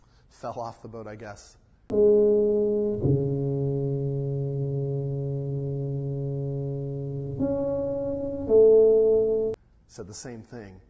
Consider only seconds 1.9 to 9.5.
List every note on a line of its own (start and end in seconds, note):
1.90 2.99 G#3
3.03 7.39 C#3
7.39 8.47 C#4
8.47 9.54 A3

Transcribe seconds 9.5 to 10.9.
said the same thing.